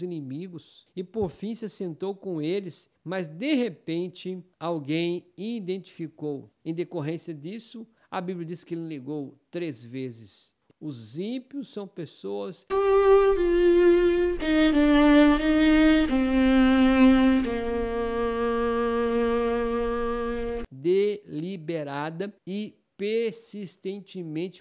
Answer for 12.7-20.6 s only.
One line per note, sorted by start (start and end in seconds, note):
12.70 13.36 G4
13.36 14.37 F4
14.41 14.73 D#4
14.73 15.39 D4
15.39 16.06 D#4
16.08 17.43 C4
17.44 20.65 A#3